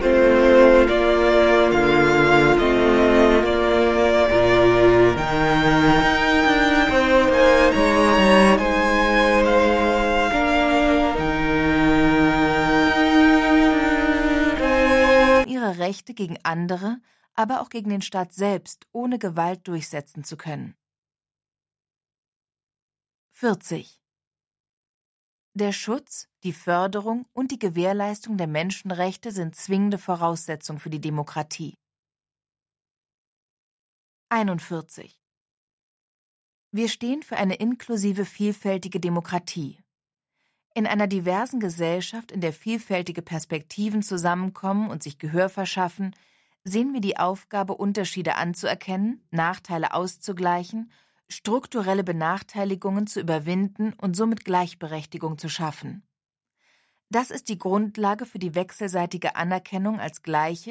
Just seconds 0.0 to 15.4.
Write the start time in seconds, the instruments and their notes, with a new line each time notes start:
0.00 cello A3, viola C4, violin F4 C5
0.87 viola A#3, cello A#3, violin D5
1.71 cello D3, violin F5
2.58 cello A3, viola C4, violin D#5
3.40 viola A#3, cello A#3, violin D5
4.29 cello A#2, viola F4, violin A#4
5.16 cello D#3, viola D#4, violin G5
6.02 cello D#4
6.46 cello D4
6.89 cello C4, violin C5
7.28 cello A#3, violin G#5
7.71 cello G#3, violin C#5 A#5
8.17 cello G3
8.57 cello G#3, violin C5 G#5
9.45 violin F5
10.31 cello A#3, viola D4, violin A#4
11.14 cello D#3, viola D#4, violin G5
12.87 cello D#4
13.71 cello D4
14.58 cello C4, violin C5 G#5